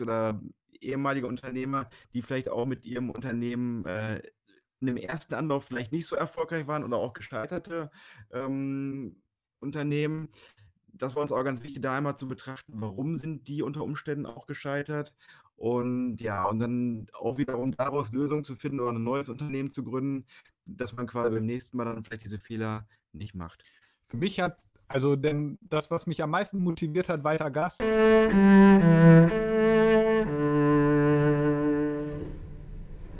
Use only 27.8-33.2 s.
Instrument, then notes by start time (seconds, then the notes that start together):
cello
27.80 A3
28.31 G3
28.79 E3
29.29 A3
30.25 D3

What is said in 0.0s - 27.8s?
oder ehemalige Unternehmer, die vielleicht auch mit ihrem Unternehmen äh, in dem ersten Anlauf vielleicht nicht so erfolgreich waren oder auch gescheiterte ähm, Unternehmen. Das war uns auch ganz wichtig, da einmal zu betrachten, warum sind die unter Umständen auch gescheitert und ja, und dann auch wiederum daraus Lösungen zu finden oder ein neues Unternehmen zu gründen, dass man quasi beim nächsten Mal dann vielleicht diese Fehler nicht macht. Für mich hat, also denn das, was mich am meisten motiviert hat, weiter Gas